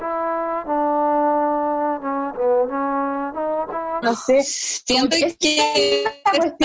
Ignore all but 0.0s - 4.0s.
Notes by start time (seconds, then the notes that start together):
0.00 E4
0.65 D4
2.00 C#4
2.35 B3
2.68 C#4
3.33 D#4
3.71 E4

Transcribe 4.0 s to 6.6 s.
No, sé. Siento que,